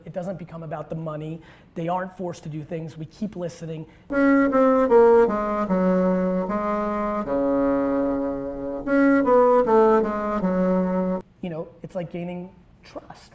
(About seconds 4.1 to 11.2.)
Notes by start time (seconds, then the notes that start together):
4.10 C#4
4.50 C4
4.88 A#3
5.27 G#3
5.68 F#3
6.48 G#3
7.25 C#3
8.85 C#4
9.24 B3
9.65 A3
10.02 G#3
10.41 F#3